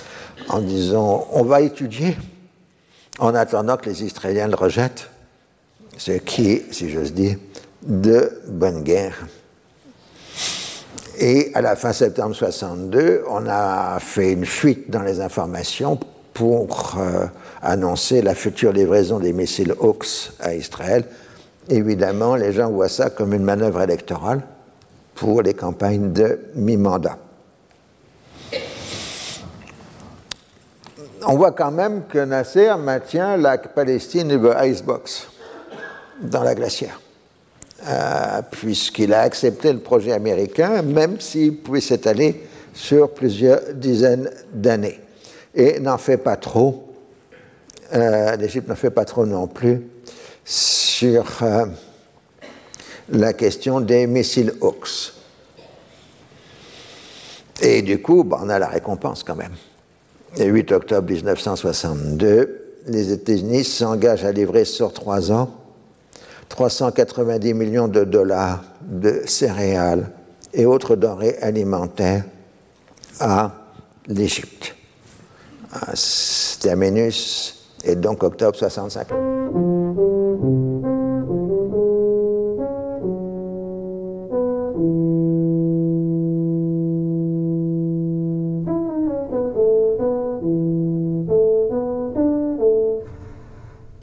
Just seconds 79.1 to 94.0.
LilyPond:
\new Staff \with { instrumentName = "tuba" } { \time 4/4 \tempo 4 = 138 c'4 f4 g4 c4 | c'4 f8 g8 gis2 | cis'4 fis2. | b4 e2.~ |
e1~ | e2 e'8 dis'8 cis'8 b8 | a4 b4 e2 | a4 b4 d'4 a4 | }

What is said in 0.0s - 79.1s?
en disant on va étudier en attendant que les Israéliens le rejettent, ce qui si j'ose dire, de bonne guerre. Et à la fin septembre 62, on a fait une fuite dans les informations pour euh, annoncer la future livraison des missiles Hawks à Israël évidemment, les gens voient ça comme une manœuvre électorale pour les campagnes de mi-mandat. On voit quand même que Nasser maintient la Palestine Icebox dans la glacière, euh, puisqu'il a accepté le projet américain, même s'il pouvait s'étaler sur plusieurs dizaines d'années. Et n'en fait pas trop, euh, l'Égypte n'en fait pas trop non plus sur euh, la question des missiles Hawks. Et du coup, bah, on a la récompense quand même. Le 8 octobre 1962, les États-Unis s'engagent à livrer sur trois ans 390 millions de dollars de céréales et autres denrées alimentaires à l'Égypte. Terminus et donc octobre 65.